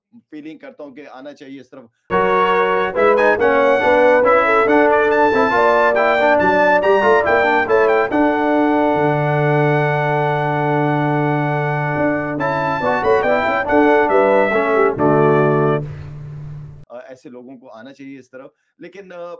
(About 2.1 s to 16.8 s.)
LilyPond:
<<
  \new Staff \with { instrumentName = "trumpet" } { \time 4/4 \tempo 4 = 140 cis''2 e''8 gis''8 fis''4~ | fis''4 e''4 fis''8 d''8 a''4~ | a''4 g''4 a''4 ais''4 | g''4 a''8 g''8 fis''2~ |
fis''1~ | fis''1 | a''4. b''8 g''4 fis''4 | e''2 d''2 | }
  \new Staff \with { instrumentName = "horn" } { \time 4/4 ais'2 b'4 cis''4 | b'4. a'2~ a'8 | d''1~ | d''4 cis''4 a'2~ |
a'1~ | a'1~ | a'4 d''8 cis''8 d''8 e''8 a'4 | b'4 a'8 g'8 fis'2 | }
  \new Staff \with { instrumentName = "trombone" } { \time 4/4 fis'2 e'8 dis'8 cis'4 | d'4 e'4 d'4. e'8 | f'4 e'8 d'4. g'8 f'8 | e'8 d'8 e'4 d'2~ |
d'1~ | d'1 | e'4 fis'4 e'4 d'4~ | d'4 cis'4 a2 | }
  \new Staff \with { instrumentName = "tuba" } { \time 4/4 fis2 gis4 ais4 | b4 cis'4 d'4. c'8 | ais2 fis4 g8 a8 | ais4 a4 d'2 |
d1~ | d2. d'4 | cis'4 b8 a8 b8 cis'8 d'4 | g4 a4 d2 | }
>>